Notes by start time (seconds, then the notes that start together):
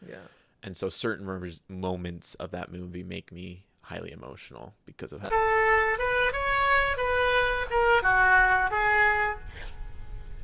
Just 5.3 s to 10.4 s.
5.30 A4
5.98 B4
6.32 C#5
6.97 B4
7.69 A#4
8.02 F#4
8.70 G#4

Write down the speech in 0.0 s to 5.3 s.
Yeah. And so certain mom- moments of that movie make me highly emotional because of how